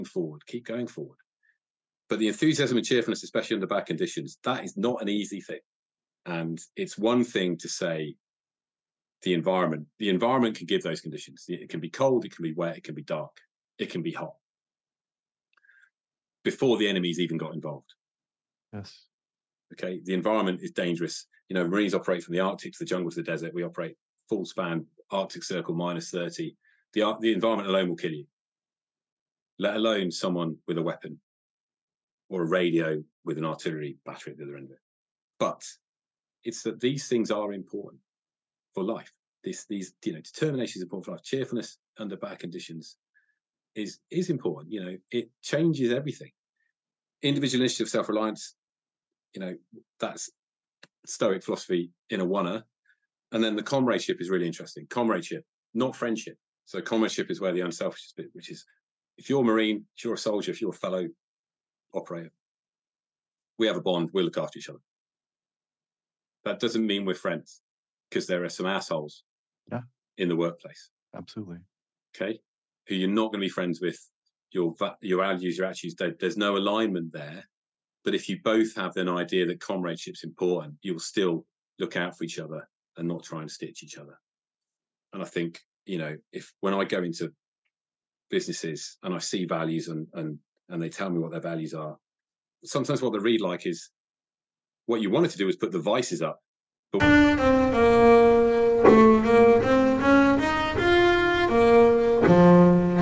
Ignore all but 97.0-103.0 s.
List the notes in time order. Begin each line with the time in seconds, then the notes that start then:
97.00 D4
97.38 C4
97.72 A#3
98.87 A3
99.24 A#3
99.62 C4
100.00 C#4
100.39 D#4
100.77 F4
101.48 A#3
102.26 F3